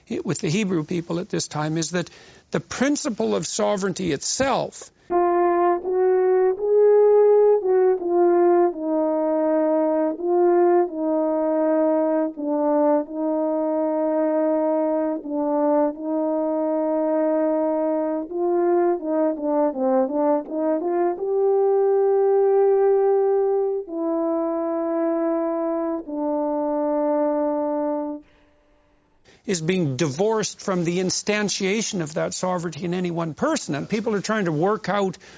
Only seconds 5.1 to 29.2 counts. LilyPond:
\new Staff \with { instrumentName = "horn" } { \time 4/4 \tempo 4 = 83 f'4 fis'4 gis'4. fis'8 | f'4 dis'2 f'4 | dis'2 d'4 dis'4~ | dis'2 d'4 dis'4~ |
dis'2~ dis'16 f'4 dis'8 d'16~ | d'16 c'8 d'8 dis'8 f'8 g'4.~ g'16~ | g'2 e'2~ | e'4 d'2. | }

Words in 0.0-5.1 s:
with the Hebrew people at this time, is that the principle of sovereignty itself